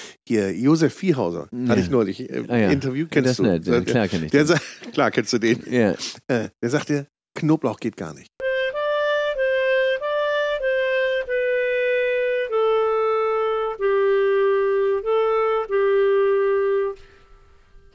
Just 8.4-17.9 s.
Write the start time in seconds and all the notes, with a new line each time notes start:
8.40 C5
8.72 D5
9.35 C5
10.00 D5
10.60 C5
11.27 B4
12.49 A4
13.79 G4
15.02 A4
15.69 G4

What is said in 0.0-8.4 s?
hier, Josef Viehhauser, hatte Ja. ich neulich äh, ah, ja. Interview, kennst das du? Nett, ja, klar kenn ich der sagt, klar kennst du den. ja. Äh, der sagte, Knoblauch geht gar nicht.